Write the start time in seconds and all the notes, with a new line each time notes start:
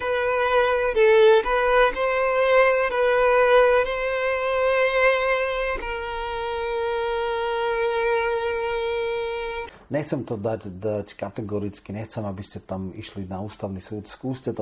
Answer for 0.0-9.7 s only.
0.00 B4
0.94 A4
1.44 B4
1.94 C5
2.90 B4
3.84 C5
5.80 A#4